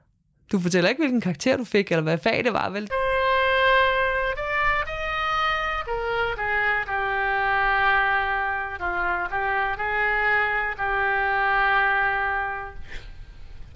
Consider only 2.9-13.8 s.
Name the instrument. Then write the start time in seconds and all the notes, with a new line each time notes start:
oboe
2.90 C5
4.36 D5
4.85 D#5
5.86 A#4
6.36 G#4
6.86 G4
8.79 F4
9.30 G4
9.77 G#4
10.77 G4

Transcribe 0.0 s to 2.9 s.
Du fortæller ikke, hvilken karakter du fik, eller hvad fag det var, vel?